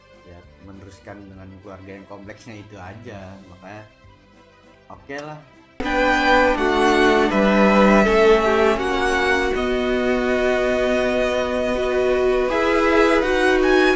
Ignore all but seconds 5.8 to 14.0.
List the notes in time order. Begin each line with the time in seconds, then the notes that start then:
5.80 B3 D4 B4 G5
6.56 A3 F#4 F#5
7.29 G3 B4 E5
8.03 A3 C#4 A4
8.44 G4
8.76 A#3 F#4 F#5
9.55 B3 D#5
11.75 F#4 B4
12.48 E4 G#4 E5
13.21 D#4 F#4 F#5
13.62 G#5